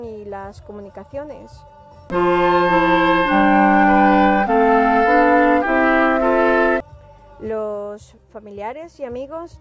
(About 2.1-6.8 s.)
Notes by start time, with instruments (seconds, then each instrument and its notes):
2.10 bassoon F3, clarinet F4, oboe C5, flute A5
2.68 clarinet E4
3.24 clarinet D4, flute G5
3.30 bassoon G3
3.87 oboe B4
4.46 bassoon A3, clarinet C4, oboe A4, flute F5
5.04 bassoon B3, clarinet D4
5.60 bassoon C4, clarinet E4, oboe G4, flute E5
6.20 clarinet F4, oboe A4